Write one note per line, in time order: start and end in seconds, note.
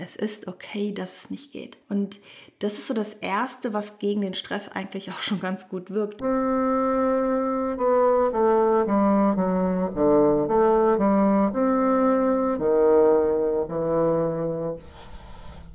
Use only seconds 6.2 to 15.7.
6.20 7.77 C4
7.77 8.30 B3
8.32 8.85 A3
8.86 9.36 G3
9.36 9.89 F#3
9.95 10.48 D3
10.48 10.97 A3
10.97 11.51 G3
11.52 12.58 C4
12.58 13.65 D#3
13.68 14.75 E3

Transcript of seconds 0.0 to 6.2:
Es ist okay, dass es nicht geht. Und das ist so das Erste, was gegen den Stress eigentlich auch schon ganz gut wirkt.